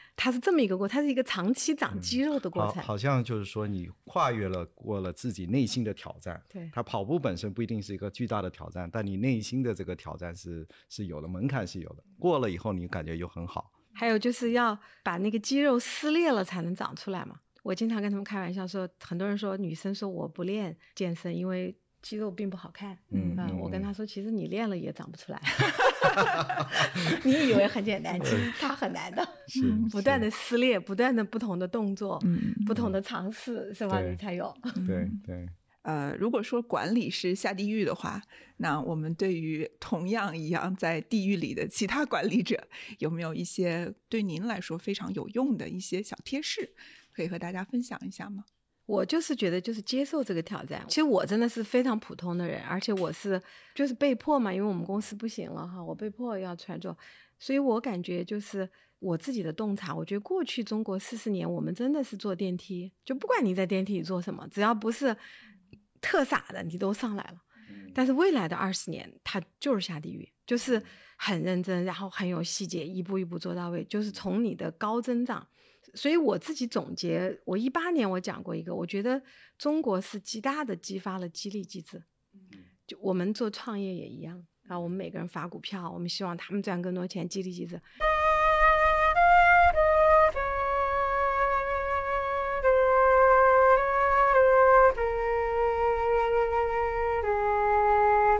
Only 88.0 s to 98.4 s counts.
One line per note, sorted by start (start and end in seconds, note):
88.00 89.14 D#5
89.14 89.72 F5
89.73 90.31 D#5
90.34 92.63 C#5
92.63 93.76 C5
93.76 94.34 C#5
94.34 94.91 C5
94.96 97.23 A#4
97.23 98.38 G#4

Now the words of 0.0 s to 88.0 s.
它是这么一个过，它是一个长期长肌肉的过程。好像就是说，你跨越了过了自己内心的挑战。对，它跑步本身不一定是一个巨大的挑战，但你内心的这个挑战是是有的，门槛是有的。过了以后，你感觉又很好。还有就是要把那个肌肉撕裂了才能长出来嘛。我经常跟他们开玩笑说，很多人说女生说我不练健身，因为肌肉并不好看。嗯，我跟他说，其实你练了也长不出来。你以为很简单，其实它很难的。是，不断的撕裂，不断的不同的动作，嗯不同的尝试，是吧？你才有。对对。呃，如果说管理是下地狱的话，那我们对于同样一样在地狱里的其他管理者，有没有一些对您来说非常有用的一些小贴士？可以和大家分享一下吗？我就是觉得，就是接受这个挑战。其实我真的是非常普通的人，而且我是就是被迫嘛，因为我们公司不行了哈，我被迫要出来做。所以我感觉就是我自己的洞察，我觉得过去中国四十年，我们真的是坐电梯，就不管你在电梯里做什么，只要不是特傻的，你都上来了。但是未来的二十年，它就是下地狱，就是很认真，然后很有细节，一步一步做到位，就是从你的高增长。所以我自己总结，我一八年我讲过一个，我觉得中国是极大的激发了激励机制，就我们做创业也一样啊，我们每个人发股票，我们希望他们赚更多钱，激励机制。